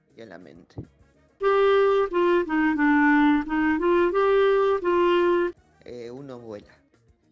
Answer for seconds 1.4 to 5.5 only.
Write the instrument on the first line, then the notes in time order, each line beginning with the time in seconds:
clarinet
1.40 G4
2.11 F4
2.45 D#4
2.75 D4
3.46 D#4
3.78 F4
4.11 G4
4.81 F4